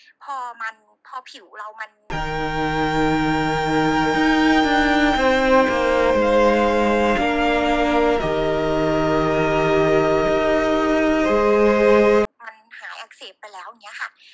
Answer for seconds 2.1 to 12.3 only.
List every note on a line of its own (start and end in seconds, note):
2.10 4.14 D#3
2.10 7.17 D#4
2.10 5.16 A#4
2.10 6.17 G5
4.14 4.64 D#4
4.64 5.14 D4
5.16 5.66 C4
5.16 7.19 C5
5.68 6.14 A#3
6.14 7.15 G#3
6.21 8.19 F5
7.17 8.19 A#3
7.17 8.18 D4
7.17 11.22 A#4
8.19 10.25 D#3
8.19 11.24 G4
8.19 12.25 D#5
10.27 11.28 D#4
11.22 12.25 G#4
11.22 12.24 C5
11.28 12.25 G#3